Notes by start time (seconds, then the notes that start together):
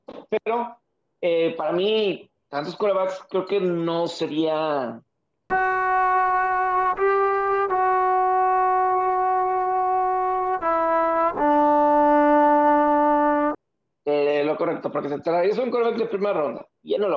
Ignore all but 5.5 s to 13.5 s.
5.50 F#4
6.97 G4
7.69 F#4
10.61 E4
11.37 D4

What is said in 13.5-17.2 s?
eh, lo correcto, porque se es un coreback de primera ronda y ya no lo